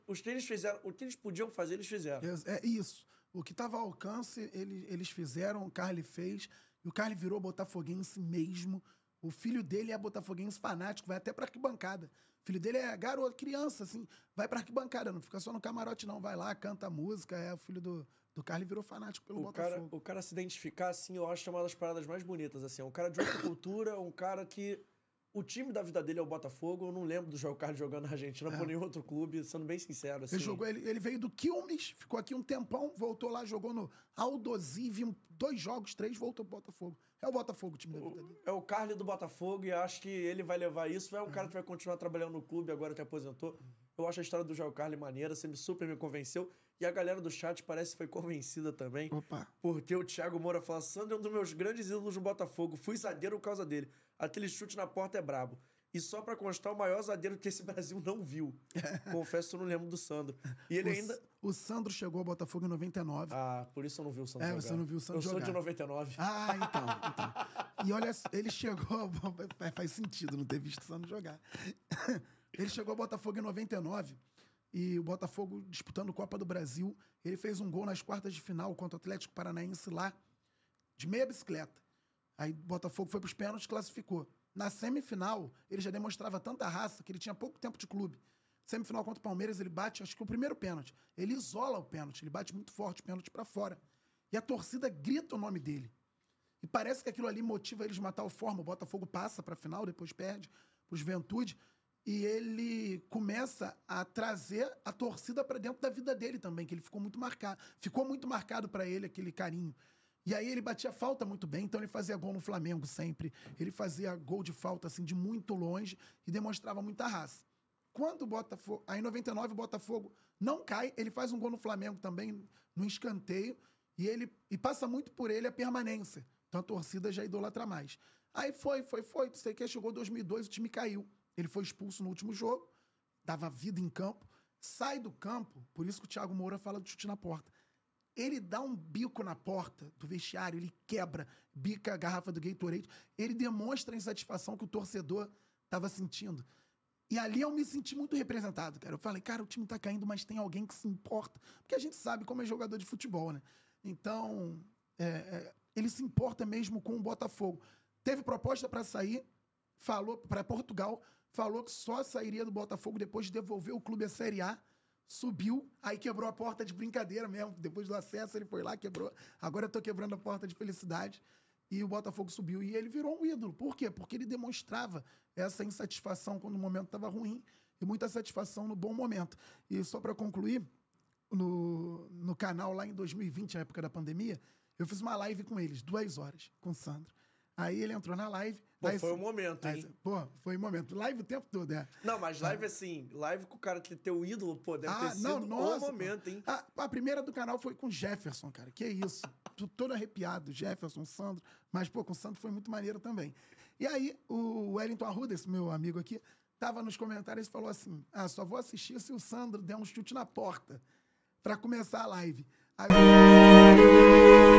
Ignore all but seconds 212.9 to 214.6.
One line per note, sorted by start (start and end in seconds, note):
212.90 213.77 G3
212.90 214.58 D#4
212.90 213.76 A#4
212.90 213.75 D#5
213.76 214.58 G#3
213.76 214.58 G#4
213.76 214.58 B4